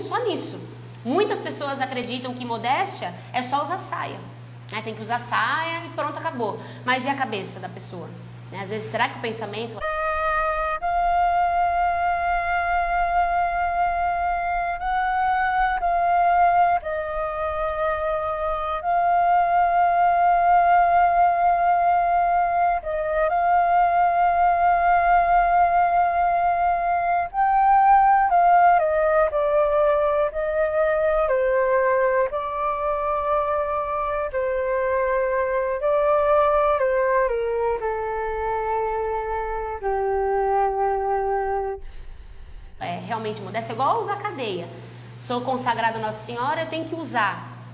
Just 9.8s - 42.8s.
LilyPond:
\new Staff \with { instrumentName = "flute" } { \time 4/4 \tempo 4 = 60 dis''4 f''2.~ | f''4 fis''4 f''4 dis''4~ | dis''4 f''2.~ | f''4 dis''8 f''2~ f''8~ |
f''4. g''4 f''8 dis''8 d''8~ | d''8 dis''4 c''4 d''4.~ | d''8 c''4. d''4 c''8 ais'8 | a'2 g'2 | }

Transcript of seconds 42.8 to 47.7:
é realmente modesto? É igual usar cadeia. Sou consagrado a Nossa Senhora, eu tenho que usar.